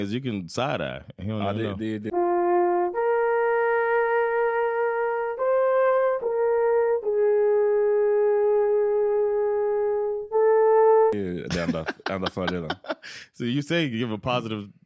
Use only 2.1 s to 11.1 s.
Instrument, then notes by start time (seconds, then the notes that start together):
horn
2.11 F4
2.93 A#4
5.38 C5
6.22 A#4
7.02 G#4
10.30 A4